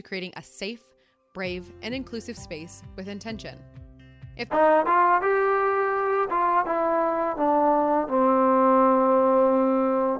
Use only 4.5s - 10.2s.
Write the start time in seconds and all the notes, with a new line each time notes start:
4.52 D#4
4.85 F4
5.21 G4
6.30 F4
6.65 E4
7.36 D4
8.08 C4